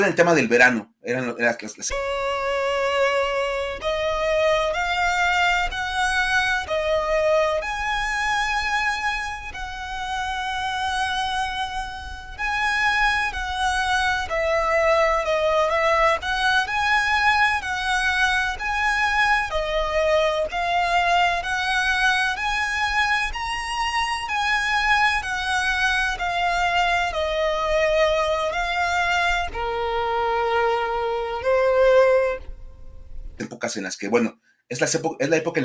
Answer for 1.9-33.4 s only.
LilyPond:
\new Staff \with { instrumentName = "violin" } { \time 4/4 \tempo 4 = 63 cis''2 dis''4 f''4 | fis''4 dis''4 gis''2 | fis''2. gis''4 | fis''4 e''4 dis''8 e''8 fis''8 gis''8~ |
gis''8 fis''4 gis''4 dis''4 f''8~ | f''8 fis''4 gis''4 ais''4 gis''8~ | gis''8 fis''4 f''4 dis''4. | f''4 ais'2 c''4 | }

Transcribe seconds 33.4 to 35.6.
épocas en las que, bueno, es la, es la época en